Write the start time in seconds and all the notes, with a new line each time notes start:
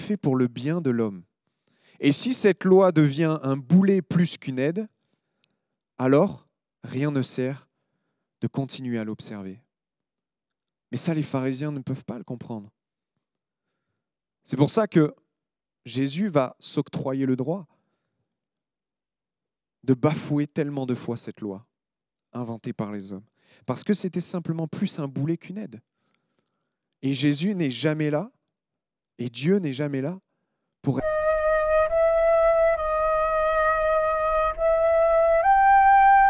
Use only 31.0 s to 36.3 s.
31.00 D#5
31.89 E5
32.76 D#5
34.56 E5
35.42 G5